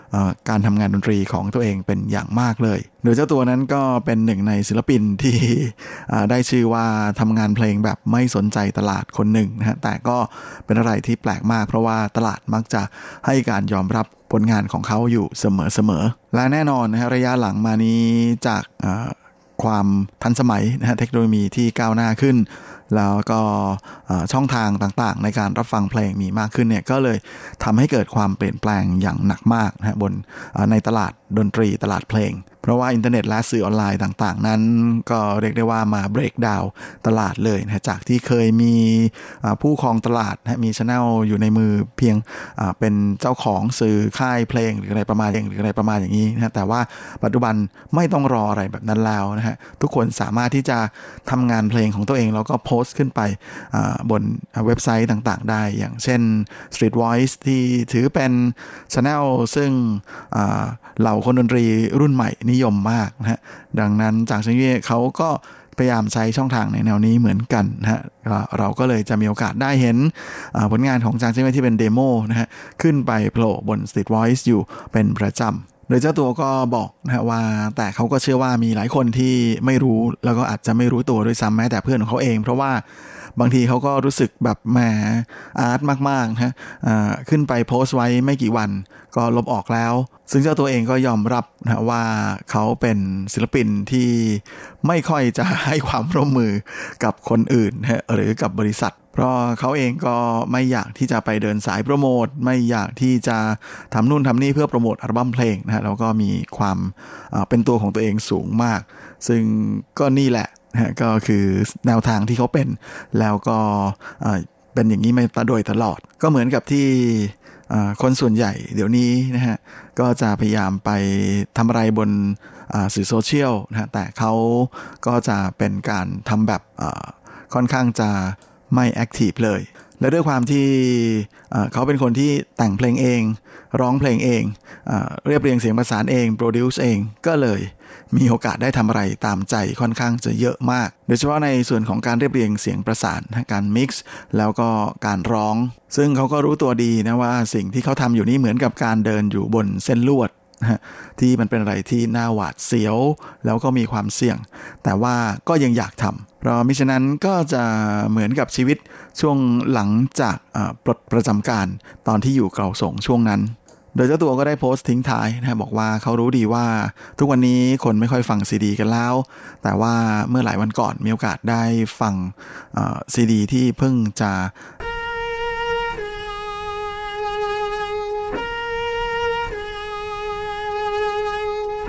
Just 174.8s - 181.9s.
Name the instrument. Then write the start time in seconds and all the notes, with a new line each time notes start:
cello
174.80 A#4
175.97 G#4
178.35 A#4
179.52 G#4